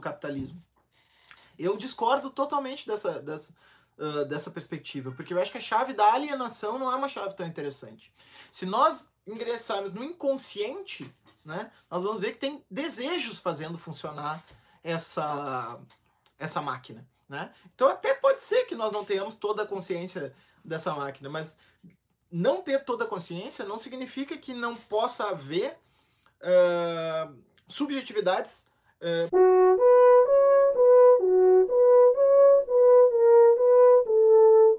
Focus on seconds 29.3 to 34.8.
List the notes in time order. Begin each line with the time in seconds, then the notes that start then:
29.32 F#4
29.78 B4
30.25 C#5
30.75 B4
31.19 F#4
31.69 B4
32.14 C#5
32.67 B4
33.11 A#4
33.56 B4
34.06 A4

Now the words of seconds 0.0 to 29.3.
capitalismo. Eu discordo totalmente dessa, dessa, uh, dessa perspectiva, porque eu acho que a chave da alienação não é uma chave tão interessante. Se nós ingressarmos no inconsciente, né, nós vamos ver que tem desejos fazendo funcionar essa, essa máquina. Né? Então até pode ser que nós não tenhamos toda a consciência dessa máquina, mas não ter toda a consciência não significa que não possa haver uh, subjetividades uh,